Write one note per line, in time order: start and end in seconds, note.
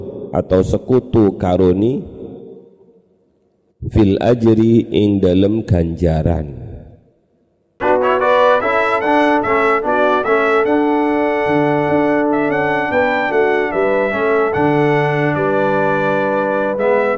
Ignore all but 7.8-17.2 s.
7.80 8.61 B3
7.80 8.00 D4
7.80 8.20 F#4
7.80 7.99 B4
8.01 8.20 E4
8.01 8.20 C#5
8.20 8.61 F#4
8.20 8.61 B4
8.20 8.60 D5
8.60 9.02 C#4
8.60 9.02 E4
8.60 9.84 A4
8.60 9.00 E5
9.00 9.42 D4
9.00 9.44 D4
9.00 9.41 F#5
9.42 9.84 A3
9.42 9.82 C#4
9.42 9.83 E5
9.82 10.24 B3
9.82 10.22 D4
9.82 10.26 F#4
9.82 10.23 D5
10.23 10.65 A3
10.23 10.66 C#4
10.23 12.91 A4
10.23 10.64 E5
10.65 11.46 D4
10.65 14.11 D4
10.65 12.28 F#5
11.46 11.87 D3
11.88 12.48 D4
12.31 12.50 E5
12.48 12.89 C#4
12.48 12.91 F#5
12.91 13.30 B3
12.91 13.29 B4
12.91 13.32 G5
13.29 13.71 A3
13.29 13.70 F#4
13.29 13.71 F#5
13.71 14.13 G3
13.71 14.12 B4
13.71 14.53 E5
14.11 14.53 A3
14.11 14.52 C#4
14.11 15.34 A4
14.53 15.35 D3
14.53 16.77 D4
14.53 15.34 F#5
15.34 16.77 G3
15.34 17.17 B4
15.34 16.77 D5
16.77 17.17 G#3
16.77 17.17 B3
16.77 17.17 E5